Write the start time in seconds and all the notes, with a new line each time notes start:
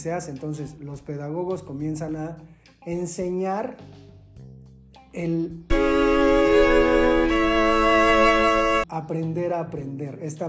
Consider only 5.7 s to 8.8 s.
5.70 C#4 E4 G#4 C#5
6.52 B3
7.28 A3 C#5 E5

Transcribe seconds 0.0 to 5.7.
se hace. Entonces los pedagogos comienzan a enseñar el